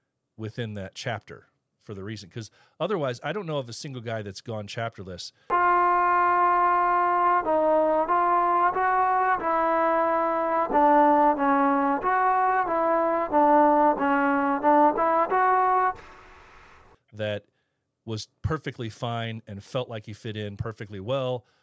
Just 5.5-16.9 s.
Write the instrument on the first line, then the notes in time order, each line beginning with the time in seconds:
trombone
5.50 F4
7.44 D#4
8.08 F4
8.73 F#4
9.39 E4
10.72 D4
11.36 C#4
12.02 F#4
12.67 E4
13.31 D4
13.98 C#4
14.61 D4
14.97 E4
15.29 F#4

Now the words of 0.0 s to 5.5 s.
within that chapter for the reason. Because otherwise I don't know of a single guy that's gone chapterless